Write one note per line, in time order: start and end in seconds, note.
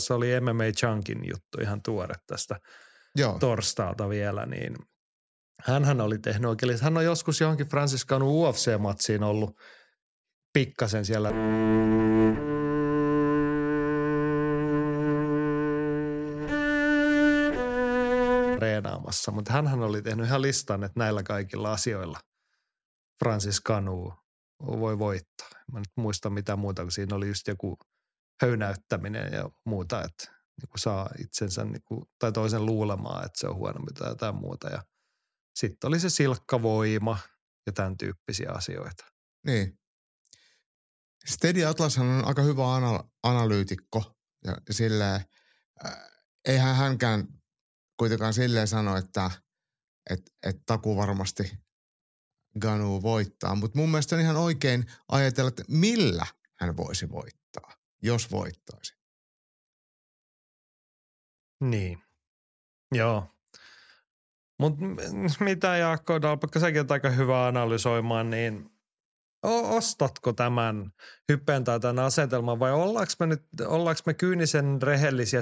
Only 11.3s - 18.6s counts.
11.30 12.33 A2
12.35 16.48 D3
16.48 17.52 D4
17.54 18.57 B3